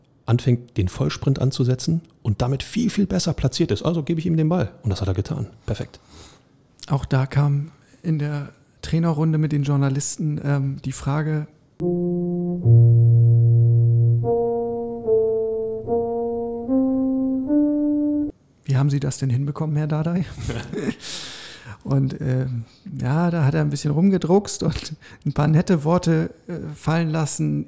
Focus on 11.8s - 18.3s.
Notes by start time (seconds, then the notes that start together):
11.80 F3
12.63 A#2
14.23 A#3
15.03 A3
15.87 A#3
16.67 C4
17.46 D4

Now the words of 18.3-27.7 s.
wie haben Sie das denn hinbekommen, Herr Dadai? und äh, ja, da hat er ein bisschen rumgedruckst und ein paar nette Worte äh, fallen lassen,